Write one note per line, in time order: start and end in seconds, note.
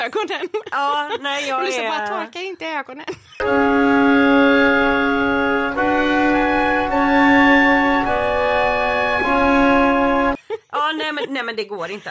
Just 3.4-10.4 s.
3.40 5.76 C#4
3.40 5.71 G#4
3.40 5.74 C#5
3.40 5.76 F5
5.74 6.88 D4
5.74 9.21 F#4
5.74 6.90 B4
5.74 6.33 F#5
6.33 6.90 G#5
6.88 8.03 C#4
6.88 8.06 C#5
6.88 8.05 A5
8.04 9.20 B3
8.04 9.21 D5
8.04 10.35 G#5
9.21 10.35 C#4
9.21 10.35 F4
9.21 10.35 C#5